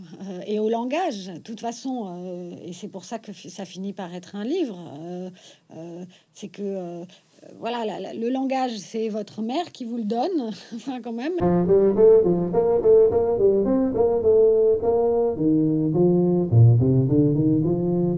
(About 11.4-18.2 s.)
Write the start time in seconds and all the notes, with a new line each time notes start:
11.40 F3
11.67 G3
11.96 A3
12.24 F3
12.53 A#3
12.82 A3
13.10 A#3
13.38 G3
13.65 C4
13.94 A#3
14.22 A3
14.82 A#3
15.36 D#3
15.93 F3
16.50 A#2
16.79 C3
17.08 D3
17.34 D#3
17.64 F3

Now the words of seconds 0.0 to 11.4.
euh, et au langage. De toute façon, euh, et c'est pour ça que ça finit par être un livre, euh, c'est que voilà, le langage, c'est votre mère qui vous le donne, enfin quand même.